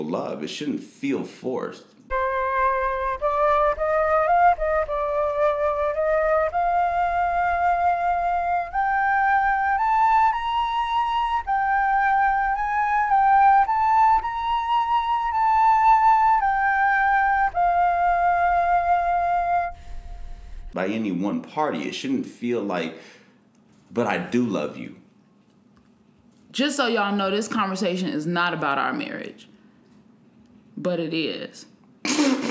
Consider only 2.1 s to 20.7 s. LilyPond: \new Staff \with { instrumentName = "flute" } { \time 4/4 \tempo 4 = 109 c''2 d''4 dis''4 | f''8 dis''8 d''2 dis''4 | f''1 | g''2 a''4 ais''4~ |
ais''4 g''2 gis''4 | g''4 a''4 ais''2 | a''2 g''2 | f''1 | }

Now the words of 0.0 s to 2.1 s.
love. It shouldn't feel forced